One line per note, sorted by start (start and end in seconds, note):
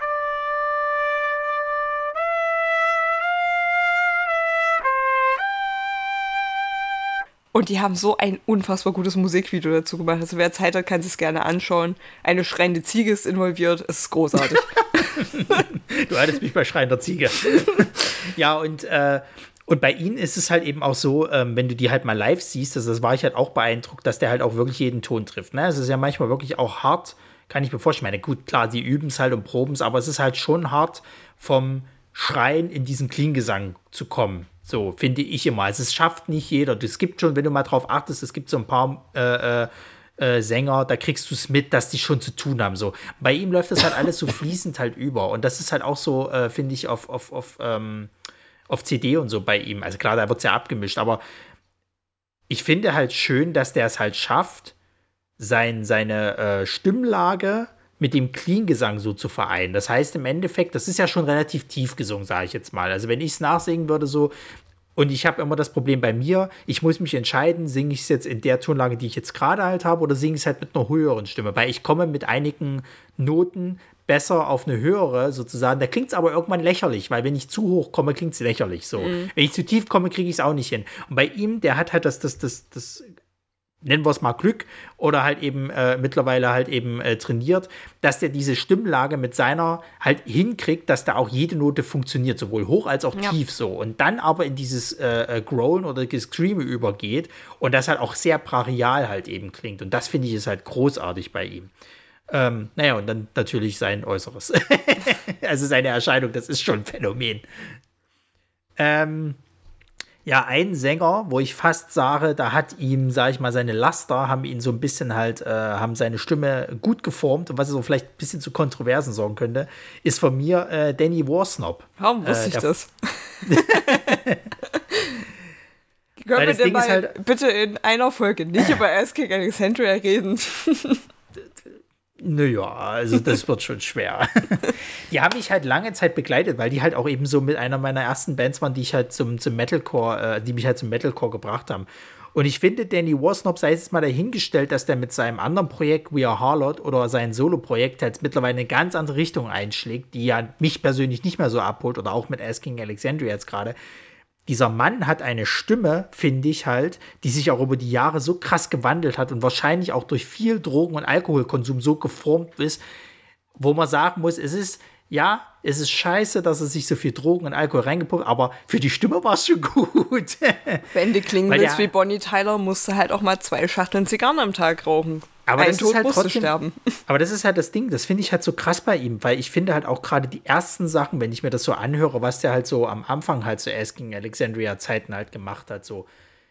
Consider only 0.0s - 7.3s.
0.00 2.14 D5
2.14 3.20 E5
3.20 4.26 F5
4.26 4.80 E5
4.83 5.37 C5
5.37 7.25 G5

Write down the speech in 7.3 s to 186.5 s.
Und die haben so ein unfassbar gutes Musikvideo dazu gemacht. Also wer Zeit hat, kann sich gerne anschauen. Eine schreiende Ziege ist involviert. Es ist großartig. du hattest mich bei schreiender Ziege. ja, und, äh, und bei ihnen ist es halt eben auch so, ähm, wenn du die halt mal live siehst, das, das war ich halt auch beeindruckt, dass der halt auch wirklich jeden Ton trifft. Ne? Es ist ja manchmal wirklich auch hart, kann ich mir vorstellen. Ich meine, gut, klar, die üben es halt und proben es, aber es ist halt schon hart, vom Schreien in diesen Clean-Gesang zu kommen. So finde ich immer. Also es schafft nicht jeder. Es gibt schon, wenn du mal drauf achtest, es gibt so ein paar äh, äh, äh Sänger, da kriegst du es mit, dass die schon zu tun haben. So. Bei ihm läuft das halt alles so fließend halt über. Und das ist halt auch so, äh, finde ich, auf, auf, auf, ähm, auf CD und so bei ihm. Also klar, da wird es ja abgemischt, aber ich finde halt schön, dass der es halt schafft, sein, seine äh, Stimmlage mit dem Clean-Gesang so zu vereinen. Das heißt im Endeffekt, das ist ja schon relativ tief gesungen, sage ich jetzt mal. Also wenn ich es nachsingen würde, so, und ich habe immer das Problem bei mir, ich muss mich entscheiden, singe ich es jetzt in der Tonlage, die ich jetzt gerade halt habe, oder singe ich es halt mit einer höheren Stimme, weil ich komme mit einigen Noten besser auf eine höhere sozusagen. Da klingt es aber irgendwann lächerlich, weil wenn ich zu hoch komme, klingt es lächerlich so. Mhm. Wenn ich zu tief komme, kriege ich es auch nicht hin. Und bei ihm, der hat halt das, das, das, das nennen wir es mal Glück oder halt eben äh, mittlerweile halt eben äh, trainiert, dass der diese Stimmlage mit seiner halt hinkriegt, dass da auch jede Note funktioniert, sowohl hoch als auch ja. tief so. Und dann aber in dieses äh, äh Groan oder Screame übergeht und das halt auch sehr brachial halt eben klingt. Und das finde ich ist halt großartig bei ihm. Ähm, naja, und dann natürlich sein Äußeres. also seine Erscheinung, das ist schon ein Phänomen. Ähm, ja, ein Sänger, wo ich fast sage, da hat ihm, sage ich mal, seine Laster, haben ihn so ein bisschen halt, äh, haben seine Stimme gut geformt und was so vielleicht ein bisschen zu Kontroversen sorgen könnte, ist von mir äh, Danny Warsnob. Warum wusste äh, ich das? Können wir denn mal halt, bitte in einer Folge nicht über Asking Alexandria reden? Naja, also das wird schon schwer. die haben mich halt lange Zeit begleitet, weil die halt auch eben so mit einer meiner ersten Bands waren, die ich halt zum, zum Metalcore, äh, die mich halt zum Metalcore gebracht haben. Und ich finde, Danny Warsnop sei jetzt mal dahingestellt, dass der mit seinem anderen Projekt We Are Harlot oder sein Solo-Projekt halt mittlerweile eine ganz andere Richtung einschlägt, die ja mich persönlich nicht mehr so abholt oder auch mit Asking Alexandria jetzt gerade. Dieser Mann hat eine Stimme, finde ich halt, die sich auch über die Jahre so krass gewandelt hat und wahrscheinlich auch durch viel Drogen- und Alkoholkonsum so geformt ist, wo man sagen muss, es ist ja, es ist scheiße, dass er sich so viel Drogen und Alkohol reingepumpt aber für die Stimme war es schon gut. Wenn du klingen willst wie Bonnie Tyler, musst du halt auch mal zwei Schachteln Zigarren am Tag rauchen. Aber Ein das Tod ist halt trotzdem, sterben. Aber das ist halt das Ding, das finde ich halt so krass bei ihm, weil ich finde halt auch gerade die ersten Sachen, wenn ich mir das so anhöre, was der halt so am Anfang halt so Asking Alexandria Zeiten halt gemacht hat, so,